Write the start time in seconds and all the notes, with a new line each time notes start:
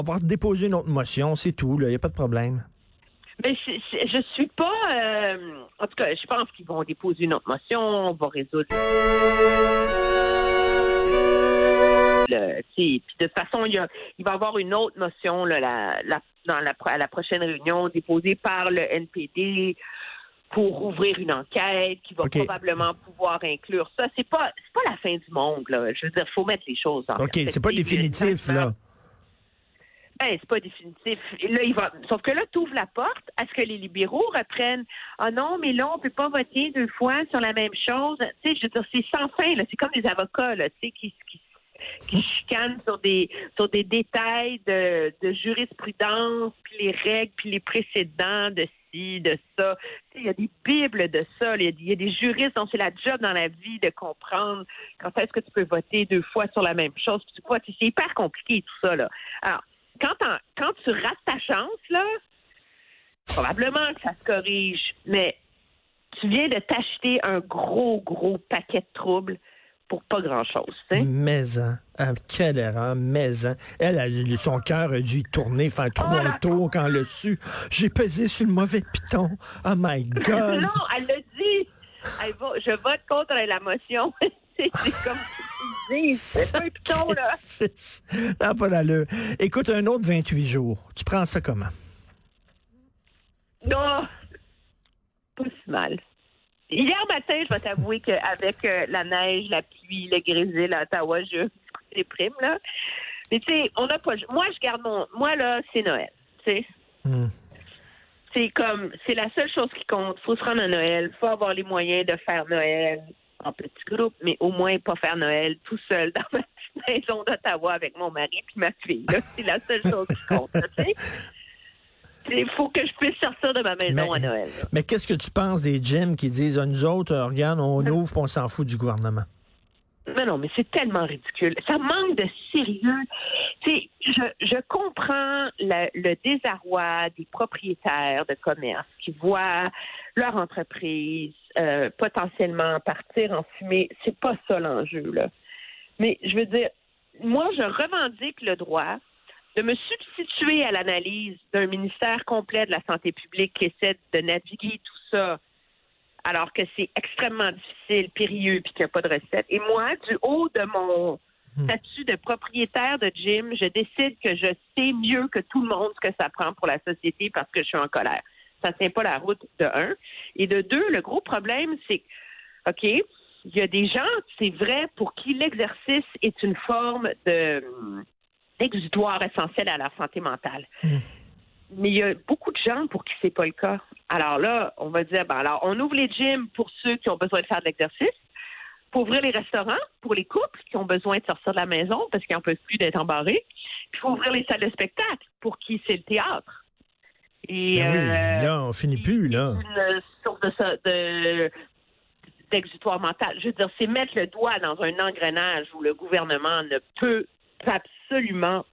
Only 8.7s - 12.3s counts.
8.70 A3 A4 C#5 E5
9.87 A#3 F#4 F#5
11.10 B3 D5
11.70 B4